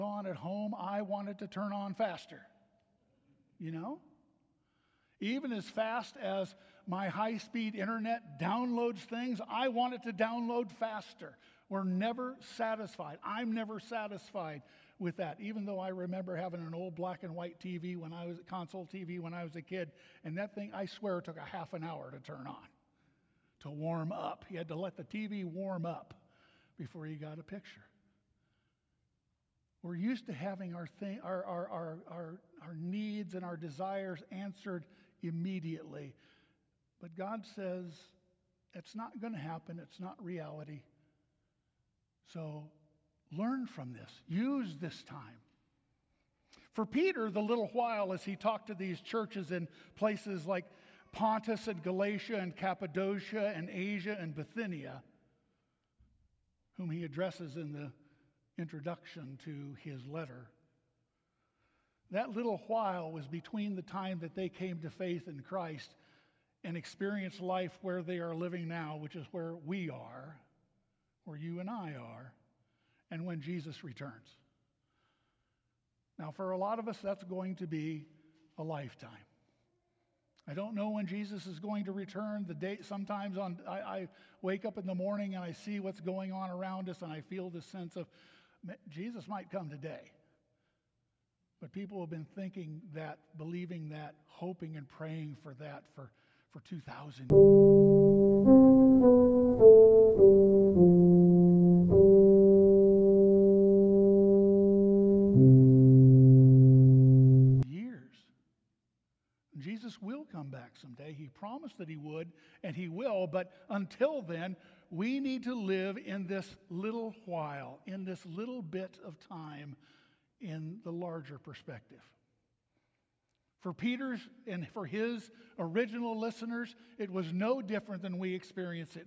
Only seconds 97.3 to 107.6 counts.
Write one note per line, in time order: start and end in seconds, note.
97.30 98.45 G3
98.45 99.00 C4
99.00 99.58 B3
99.58 100.16 A3
100.17 100.75 G3
100.75 101.90 F3
101.90 105.34 G3
105.34 107.63 C3